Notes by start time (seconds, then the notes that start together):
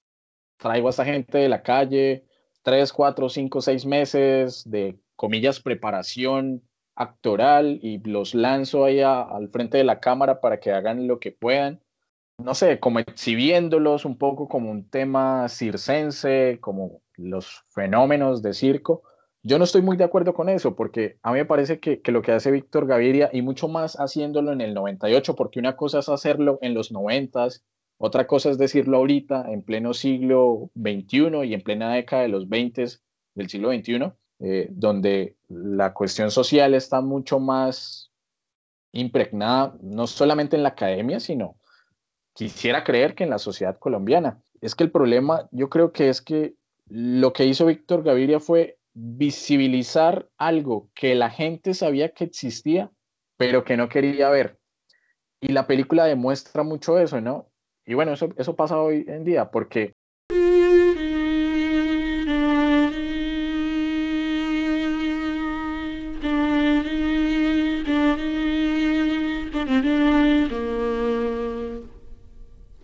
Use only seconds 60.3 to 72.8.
60.30 F4
60.95 D#4
62.26 D4
62.90 D#4
66.22 D4
66.84 D#4
67.86 D4
68.17 D#4
69.53 D4
69.66 C4
69.82 D4
70.50 A#3